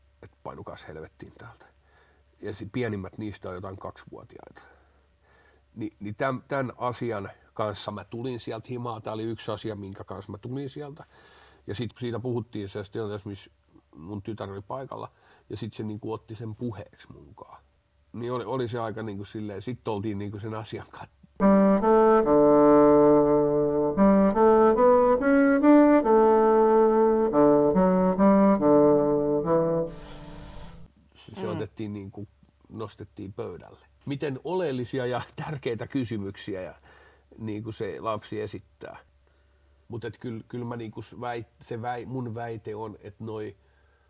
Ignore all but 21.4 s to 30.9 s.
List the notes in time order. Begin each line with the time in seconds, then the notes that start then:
21.40 G3
21.80 A3
22.24 D3
23.96 G3
24.33 A3
24.74 B3
25.20 C#4
25.60 D4
26.03 A3
27.31 D3
27.73 F#3
28.17 G3
28.58 D3
29.43 E3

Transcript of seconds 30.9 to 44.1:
se mm. otettiin niin kuin, nostettiin pöydälle. Miten oleellisia ja tärkeitä kysymyksiä ja, niin kuin se lapsi esittää. Mutta kyllä, kyllä mä niin kuin väit, se väi, mun väite on, että noi